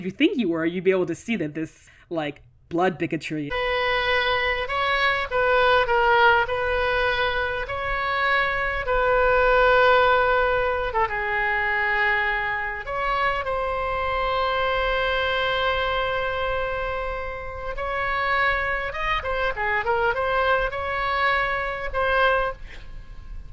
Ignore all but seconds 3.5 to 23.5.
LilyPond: \new Staff \with { instrumentName = "oboe" } { \time 4/4 \tempo 4 = 101 b'2 cis''4 b'4 | ais'4 b'2 cis''4~ | cis''4 b'2.~ | b'8 a'16 gis'2. cis''16~ |
cis''8. c''2.~ c''16~ | c''1 | cis''2 dis''8 c''8 gis'8 ais'8 | c''4 cis''2 c''4 | }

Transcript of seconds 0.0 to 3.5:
you think you were you'd be able to see that this like blood bigotry